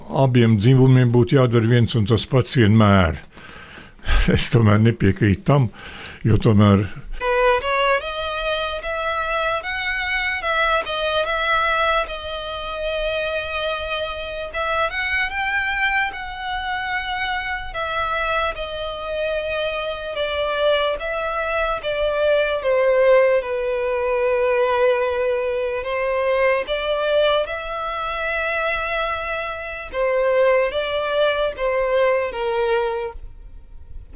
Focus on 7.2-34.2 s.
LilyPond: \new Staff \with { instrumentName = "violin" } { \time 4/4 \tempo 4 = 74 b'8 cis''8 dis''4 e''4 fis''4 | e''8 dis''8 e''4 dis''2~ | dis''4 e''8 fis''8 g''4 fis''4~ | fis''4 e''4 dis''2 |
d''4 e''4 d''4 c''4 | b'2. c''4 | d''4 e''2. | c''4 d''4 c''4 ais'4 | }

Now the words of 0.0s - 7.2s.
abiem dzimumiem būtu jādara viens un tas pats vienmēr. Es tomēr nepiekrītu tam, jo tomēr